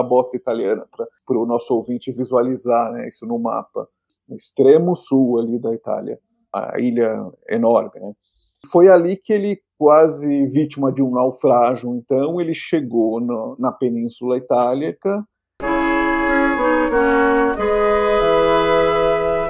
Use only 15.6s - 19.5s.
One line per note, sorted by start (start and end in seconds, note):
15.60 16.25 C#3
15.60 16.59 E4
15.60 16.91 G#4
15.60 17.54 C#5
16.27 16.56 C#4
16.56 16.88 B3
16.56 16.91 D#4
16.89 17.54 A#3
16.89 17.55 C#4
16.89 17.56 F#4
17.54 18.20 G#3
17.54 19.49 G#4
17.54 19.49 B4
17.54 18.19 D#5
18.20 19.49 E3
18.20 19.49 E5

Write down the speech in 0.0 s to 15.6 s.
bota italiana, para o nosso ouvinte visualizar né, isso no mapa, no extremo sul ali da Itália, a ilha enorme. Né. Foi ali que ele, quase vítima de um naufrágio, então, ele chegou no, na Península Itálica,